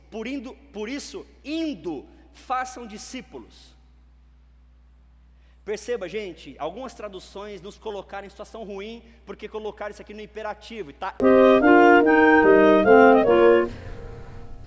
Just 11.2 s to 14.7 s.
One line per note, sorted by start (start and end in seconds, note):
11.20 11.60 C4
11.20 11.62 G4
11.20 11.61 C5
11.20 11.61 D#5
11.60 12.01 D4
11.60 12.03 F4
11.60 12.84 A#4
11.60 12.02 F5
12.01 12.42 D#4
12.01 12.85 D#4
12.01 12.43 G5
12.43 12.84 G3
12.43 12.84 D#5
12.84 13.25 A3
12.84 13.26 C4
12.84 13.23 C5
12.84 13.13 F5
13.13 13.23 D#5
13.23 13.66 A#3
13.23 13.67 F4
13.23 13.64 A#4
13.23 13.64 C#5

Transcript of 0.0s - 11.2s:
por, indo, por isso, indo, façam discípulos. Perceba, gente, algumas traduções nos colocaram em situação ruim, porque colocaram isso aqui no imperativo, está